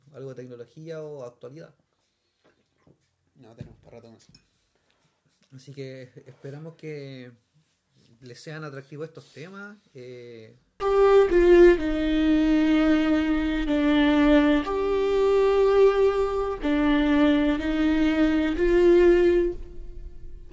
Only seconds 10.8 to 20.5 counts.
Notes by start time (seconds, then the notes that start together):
10.80 G4
11.30 F4
11.78 D#4
13.67 D4
14.64 G4
16.62 D4
17.58 D#4
18.56 F4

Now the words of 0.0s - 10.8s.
algo de tecnología o actualidad. No, tenemos para rato eso. Así que esperamos que les sean atractivos estos temas, eh,